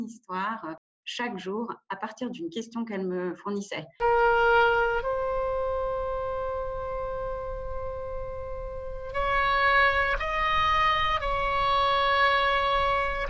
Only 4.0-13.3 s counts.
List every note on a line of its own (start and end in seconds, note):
4.00 5.03 A#4
5.03 9.13 C5
9.13 10.16 C#5
10.19 11.20 D#5
11.20 13.27 C#5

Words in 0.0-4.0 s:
histoire euh, chaque jour à partir d'une question qu'elles me fournissaient.